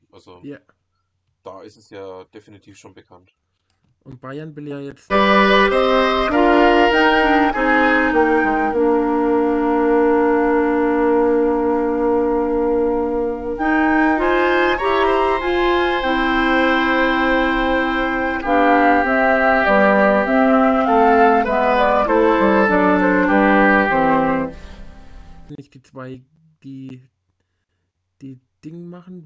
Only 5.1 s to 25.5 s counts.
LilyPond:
<<
  \new Staff \with { instrumentName = "flute" } { \time 4/4 \tempo 4 = 99 d''4 dis''4 f''4 g''4 | gis''4 g''4 f''2~ | f''1~ | f''2 g''4 gis''4 |
ais''4 gis''4 g''2~ | g''2 f''4 e''4 | d''4 e''4 f''4 e''8 d''8 | c''4 d''8 c''8 b'4 c''4 | }
  \new Staff \with { instrumentName = "oboe" } { \time 4/4 b'4 c''4 ais'2 | gis'4 ais'2.~ | ais'1~ | ais'2. c''4 |
cis''8 c''2.~ c''8~ | c''2 g'2~ | g'2 a'4 b'4 | a'2 g'2 | }
  \new Staff \with { instrumentName = "clarinet" } { \time 4/4 g'2 f'4 dis'8 d'8 | dis'2 d'2~ | d'1~ | d'2 dis'4 f'4 |
g'4 f'4 e'2~ | e'2 d'4 c'4 | g4 c'2 b4 | e'4 d'2 c'4 | }
  \new Staff \with { instrumentName = "bassoon" } { \time 4/4 g4 c'4 d'4 dis'4 | c'4 ais8 gis8 ais2~ | ais1~ | ais2 dis'2 |
e'4 f'4 c'2~ | c'2 b4 c'4 | b4 c'4 a4 gis4 | a8 g8 fis4 g4 e4 | }
>>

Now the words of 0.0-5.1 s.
Also Ja. Da ist es ja definitiv schon bekannt. Und Bayern will ja jetzt